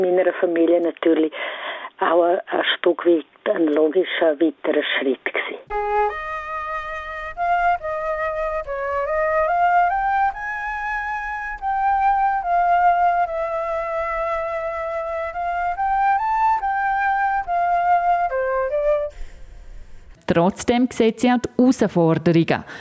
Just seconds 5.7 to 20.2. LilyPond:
\new Staff \with { instrumentName = "flute" } { \time 4/4 \tempo 4 = 143 gis'4 dis''2. | f''4 dis''2 cis''4 | dis''4 f''4 g''4 gis''4~ | gis''2 g''2 |
f''2 e''2~ | e''2. f''4 | g''4 a''4 g''2 | f''2 c''4 d''4 | }